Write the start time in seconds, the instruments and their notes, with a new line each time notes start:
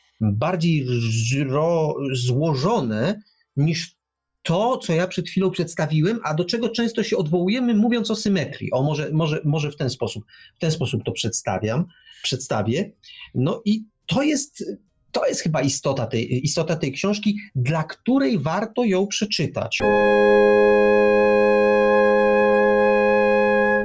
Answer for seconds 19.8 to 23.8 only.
19.80 tuba G#3, trombone D#4, horn C5, trumpet G#5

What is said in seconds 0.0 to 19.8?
bardziej żro, złożone niż to, co ja przed chwilą przedstawiłem, a do czego często się odwołujemy, mówiąc o symetrii. O, może, może, może w ten sposób, w ten sposób to przedstawiam, przedstawię. No i to jest, to jest chyba istota tej, istota tej książki, dla której warto ją przeczytać.